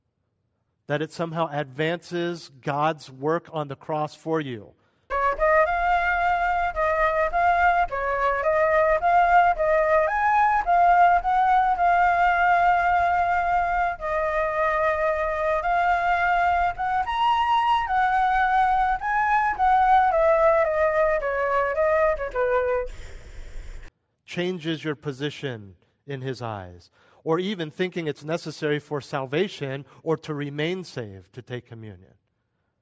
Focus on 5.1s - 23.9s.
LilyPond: \new Staff \with { instrumentName = "flute" } { \time 4/4 \tempo 4 = 108 cis''8 dis''8 f''2 dis''4 | f''4 cis''4 dis''4 f''4 | dis''4 gis''4 f''4 fis''4 | f''1 |
dis''2. f''4~ | f''4 fis''8 ais''4. fis''4~ | fis''4 gis''4 fis''4 e''4 | dis''4 cis''4 dis''8. cis''16 b'4 | }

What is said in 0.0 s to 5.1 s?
That it somehow advances God's work on the cross for you,